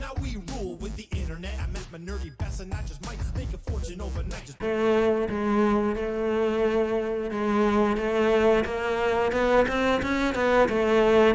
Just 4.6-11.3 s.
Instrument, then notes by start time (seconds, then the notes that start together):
cello
4.61 A3
5.29 G#3
5.95 A3
7.30 G#3
7.96 A3
8.64 A#3
9.32 B3
9.67 C4
10.02 C#4
10.34 B3
10.68 A3